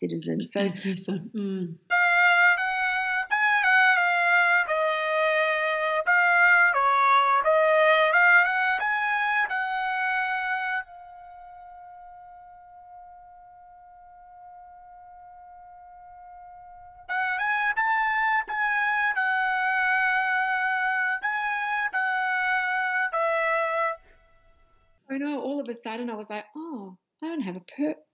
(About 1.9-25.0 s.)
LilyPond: \new Staff \with { instrumentName = "trumpet" } { \time 4/4 \tempo 4 = 87 f''4 fis''4 gis''8 fis''8 f''4 | dis''2 f''4 cis''4 | dis''4 f''8 fis''8 gis''4 fis''4~ | fis''4 f''2.~ |
f''1~ | f''2 fis''8 gis''8 a''4 | gis''4 fis''2. | gis''4 fis''4.~ fis''16 e''4~ e''16 | }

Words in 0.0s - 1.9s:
citizens. So, so mm.